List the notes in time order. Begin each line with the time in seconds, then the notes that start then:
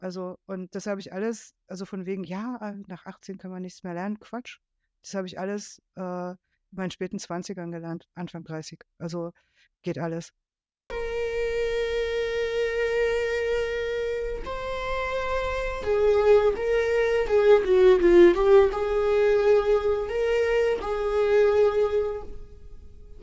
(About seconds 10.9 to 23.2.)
10.90 A#4
14.45 C5
15.83 G#4
16.56 A#4
17.27 G#4
17.64 F#4
18.00 F4
18.34 G4
18.72 G#4
20.09 A#4
20.81 G#4